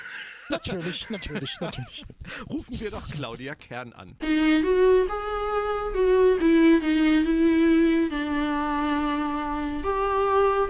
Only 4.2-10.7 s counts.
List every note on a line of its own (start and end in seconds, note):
4.22 4.63 D#4
4.63 5.06 F#4
5.08 5.94 G#4
5.94 6.38 F#4
6.40 6.81 E4
6.81 7.24 D#4
7.24 8.10 E4
8.10 9.83 D4
9.83 10.70 G4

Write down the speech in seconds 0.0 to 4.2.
natürlich, natürlich, natürlich. Rufen wir doch Claudia Kern an.